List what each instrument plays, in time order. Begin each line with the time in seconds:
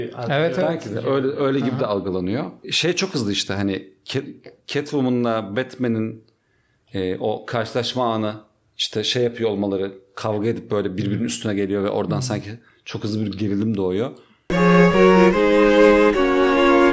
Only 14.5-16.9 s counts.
14.50 cello F3, viola G#4, violin C#5
14.92 cello F#3, viola F#4, violin A#4
15.15 viola F4
15.31 cello G#3, viola D#4, violin G#4 C5
16.13 cello A#3, viola C#4, violin F#4 C#5
16.55 violin F4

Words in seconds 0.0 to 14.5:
Evet, evet. Belki de öyle öyle gibi de algılanıyor. Şey çok hızlı işte hani Cat- Catwoman'la Batman'in e, o karşılaşma anı işte şey yapıyor olmaları kavga edip böyle birbirinin üstüne geliyor ve oradan sanki çok hızlı bir gerilim doğuyor.